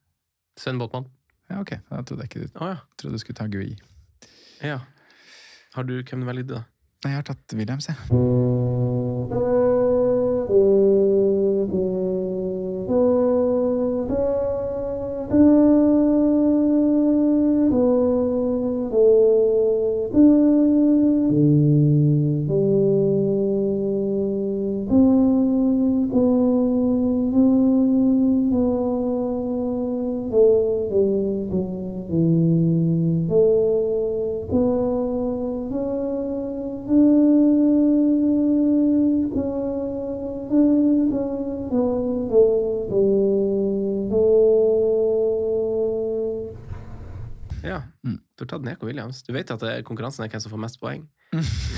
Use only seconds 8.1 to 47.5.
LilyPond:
\new Staff \with { instrumentName = "tuba" } { \time 4/4 \tempo 4 = 50 b,4 b4 g4 fis4 | b4 cis'4 d'2 | b4 a4 d'4 d4 | g2 c'4 b4 |
c'4 b4. a8 g8 fis8 | e4 a4 b4 cis'4 | d'2 cis'4 d'8 cis'8 | b8 a8 g4 a2 | }